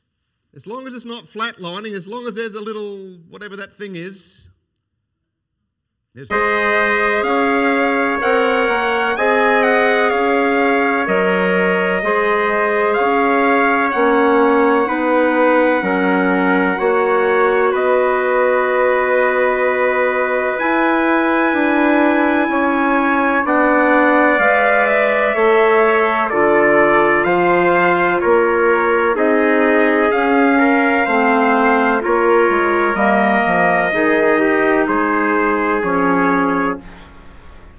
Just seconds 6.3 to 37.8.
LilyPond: <<
  \new Staff \with { instrumentName = "trumpet" } { \time 4/4 \tempo 4 = 63 dis''4 f''4 fis''4 gis''8 fis''8 | f''4 dis''2 f''4 | fis''1 | dis''2. gis''4~ |
gis''2 fis''4 f''8 e''8~ | e''4 d''4 f''4 cis''4 | dis''4 f''2 cis''4 | dis''2 c''4 cis''4 | }
  \new Staff \with { instrumentName = "trumpet" } { \time 4/4 c''4 cis''2 dis''4 | cis''2 c''4 cis''4~ | cis''4 b'4 ais'4 cis''4 | b'1~ |
b'4 cis''4 d''2 | cis''4 a'4 c''4 ais'4 | gis'4. ais'8 c''4 ais'4~ | ais'4 gis'8 g'8 gis'2 | }
  \new Staff \with { instrumentName = "clarinet" } { \time 4/4 gis'2 ais'4 gis'4~ | gis'4 ais'4 gis'2 | cis'4 dis'4 cis'4 fis'4~ | fis'2. e'4~ |
e'2 d'4 b'4 | a'4 f'2. | dis'4 cis'4 c'4 f'4 | ais4 dis'2 cis'4 | }
  \new Staff \with { instrumentName = "bassoon" } { \time 4/4 gis4 cis'4 c'8 ais8 c'4 | cis'4 fis4 gis4 cis'4 | ais4 b4 fis4 ais4 | b2. e'4 |
d'4 cis'4 b4 gis4 | a4 d4 f4 ais4 | c'4 cis'4 a4 ais8 gis8 | g8 f8 dis4 gis4 f4 | }
>>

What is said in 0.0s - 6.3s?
As long as it's not flatlining, as long as there's a little whatever that thing is, there's